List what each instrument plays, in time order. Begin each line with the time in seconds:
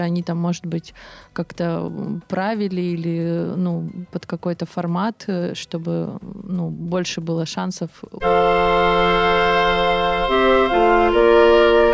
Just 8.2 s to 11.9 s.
8.20 bassoon F3, clarinet A4, oboe C5, flute F5
10.28 bassoon C4, clarinet G4, flute E5
10.68 bassoon A3, clarinet F4, flute F5
11.11 bassoon A#3, oboe A#4, flute D5